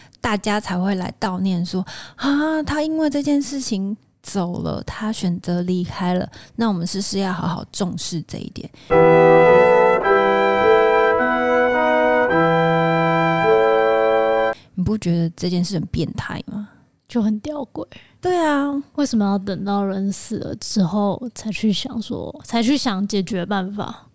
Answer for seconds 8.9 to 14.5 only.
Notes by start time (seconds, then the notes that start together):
8.90 E3 B3 G4 E5
9.44 F#3 A4
10.01 G3 E4 B4 G5
10.61 A3
11.17 B3 F#5
11.72 D#4
12.29 E3 E4 G5
13.42 A3 C#5